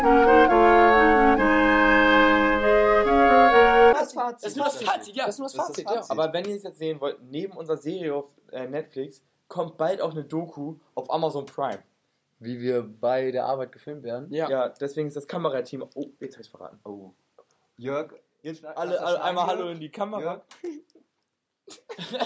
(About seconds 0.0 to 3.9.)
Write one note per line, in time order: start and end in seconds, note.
0.00 0.46 A#3
0.00 0.22 C#4
0.00 0.26 A#4
0.00 0.48 F#5
0.26 0.48 D#4
0.26 0.48 C5
0.48 1.37 A3
0.48 0.92 F4
0.48 1.37 C#5
0.48 0.90 F5
0.90 1.14 D#4
0.90 1.35 F#5
1.14 1.36 C#4
1.35 3.04 G#3
1.35 2.59 D#4
1.35 3.05 C5
1.35 2.58 G#5
2.59 3.49 G#4
2.59 3.04 D#5
3.04 3.26 C#4
3.04 3.93 C#5
3.04 3.50 F5
3.27 3.50 C4
3.49 3.93 A#3
3.49 3.93 A#4
3.49 3.93 F#5